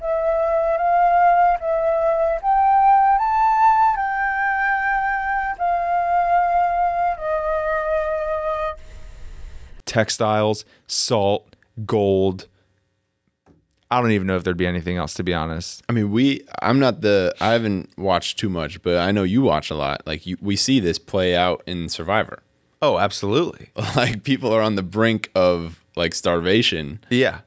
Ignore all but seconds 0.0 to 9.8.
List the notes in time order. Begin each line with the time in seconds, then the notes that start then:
0.00 E5
0.77 F5
1.59 E5
2.41 G5
3.18 A5
3.96 G5
5.58 F5
7.16 D#5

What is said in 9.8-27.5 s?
textiles, salt, gold. I don't even know if there'd be anything else, to be honest. I mean, we. I'm not the. I haven't watched too much, but I know you watch a lot. Like you, we see this play out in Survivor. Oh, absolutely. Like people are on the brink of like starvation Yeah.